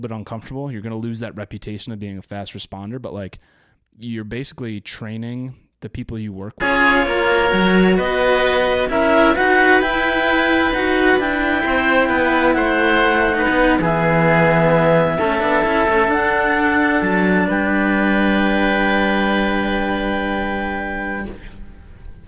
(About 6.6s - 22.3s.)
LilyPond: <<
  \new Staff \with { instrumentName = "clarinet" } { \time 4/4 \tempo 4 = 131 cis''2. dis''4~ | dis''4 e''4 fis''4 g''4~ | g''4 fis''4 g''2~ | g''4 fis''2~ fis''8. e''16~ |
e''1~ | e''8. fis''2 a''4 g''16~ | g''1~ | g''1 | }
  \new Staff \with { instrumentName = "oboe" } { \time 4/4 gis'4 ais'2 b'4~ | b'4 ais'4 b'2~ | b'2. c''4 | b'4 c''4.~ c''16 b'4 gis'16~ |
gis'2~ gis'8. a'4~ a'16~ | a'2.~ a'8. b'16~ | b'1~ | b'1 | }
  \new Staff \with { instrumentName = "cello" } { \time 4/4 f'2 fis'2~ | fis'4 e'4 fis'4 e'4~ | e'4 fis'4 e'2~ | e'2~ e'8. dis'4 b16~ |
b2~ b8. cis'8 d'8 e'16~ | e'16 cis'8 d'2.~ d'16~ | d'1~ | d'1 | }
  \new Staff \with { instrumentName = "cello" } { \time 4/4 cis'4 ais4 fis4 b4~ | b4 cis'4 dis'4 e'4~ | e'4 dis'4 d'4 c'4 | b4 a2 b8. e16~ |
e2~ e8. a8 b8 cis'16~ | cis'16 a8 d'2 fis4 g16~ | g1~ | g1 | }
>>